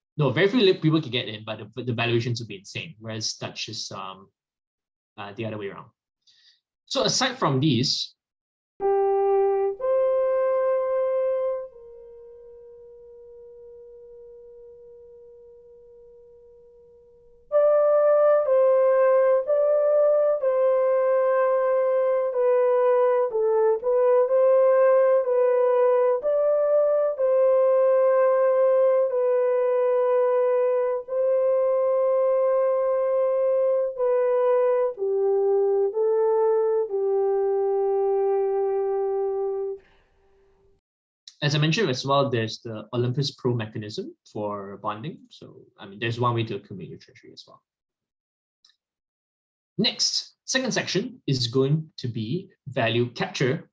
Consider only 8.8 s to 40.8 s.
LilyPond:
\new Staff \with { instrumentName = "horn" } { \time 4/4 \tempo 4 = 62 g'4 c''2 ais'4~ | ais'1~ | ais'4 d''4 c''4 d''4 | c''2 b'4 a'8 b'8 |
c''4 b'4 d''4 c''4~ | c''4 b'2 c''4~ | c''2 b'4 g'4 | a'4 g'2. | }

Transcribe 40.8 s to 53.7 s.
as I mentioned as well, there's the Olympus Pro mechanism for bonding. So I mean, there's one way to accumulate your treasury as well. Next, second section is going to be value capture.